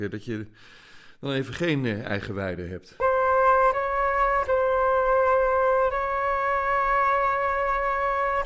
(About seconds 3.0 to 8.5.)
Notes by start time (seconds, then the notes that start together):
3.00 C5
3.73 C#5
4.47 C5
5.90 C#5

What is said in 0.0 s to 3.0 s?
eh, dat je dan even geen eh, eigen weide hebt.